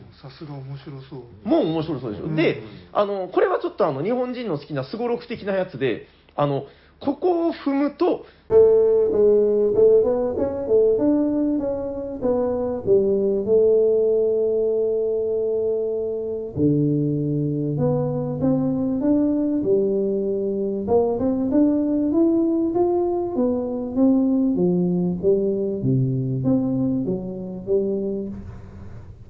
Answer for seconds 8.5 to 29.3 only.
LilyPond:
\new Staff \with { instrumentName = "tuba" } { \time 4/4 \tempo 4 = 97 a4 gis4 a8 b8 cis'8 a8 | d'4 cis'4 b4 g4 | a1~ | a4 d2 b4 |
c'4 d'4 g2 | ais8 c'8 d'4 e'4 f'4 | b4 c'4 f4 g4 | c4 c'4 fis4 g4 | }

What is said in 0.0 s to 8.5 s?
さすが面白そう。もう面白そうでしょ。うんで、あの、これはちょっとあの、日本人の好きなすごろく的なやつで、あの、ここを踏むと、